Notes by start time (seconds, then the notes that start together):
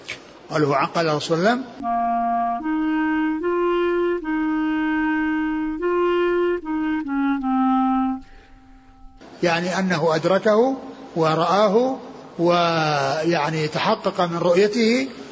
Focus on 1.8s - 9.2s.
1.80 A#3
2.60 D#4
3.40 F4
4.21 D#4
5.79 F4
6.62 D#4
7.04 C#4
7.39 C4